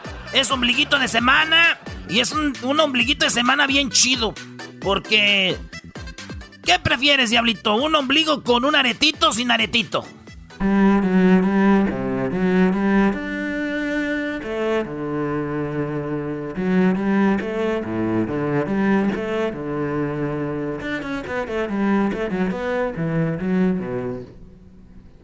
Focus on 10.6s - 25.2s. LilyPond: \new Staff \with { instrumentName = "cello" } { \time 4/4 \tempo 4 = 141 g4 fis4 g4 c4 | fis4 g4 d'2~ | d'4 a4 d2~ | d2 fis4 g4 |
a4 a,4 d4 g4 | a4 d2. | d'8 cis'8 b8 a8 g4 a8 fis8 | b4 e4 fis4 b,4 | }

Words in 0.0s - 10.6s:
Es ombliguito de semana. Y es un, un ombliguito de semana bien chido. Porque ¿Qué prefieres, diablito? ¿Un ombligo con un aretito o sin aretito?